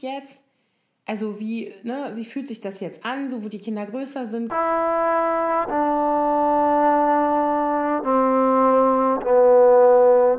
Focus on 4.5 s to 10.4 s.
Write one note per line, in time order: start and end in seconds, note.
4.50 5.68 E4
5.69 8.03 D4
8.03 9.21 C4
9.21 10.39 B3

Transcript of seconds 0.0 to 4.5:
jetzt? Also wie, ne, wie fühlt sich das jetzt an, so wo die Kinder größer sind,